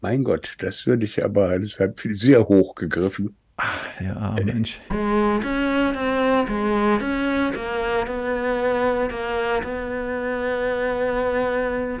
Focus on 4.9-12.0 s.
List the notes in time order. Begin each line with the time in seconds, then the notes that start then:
4.90 G#3
5.43 C#4
5.94 C4
6.47 G#3
7.00 C#4
7.55 A#3
8.07 B3
9.09 A#3
9.63 B3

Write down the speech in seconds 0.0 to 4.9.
Mein Gott, das würde ich aber deshalb sehr hoch gegriffen. Ach, ja, Mensch.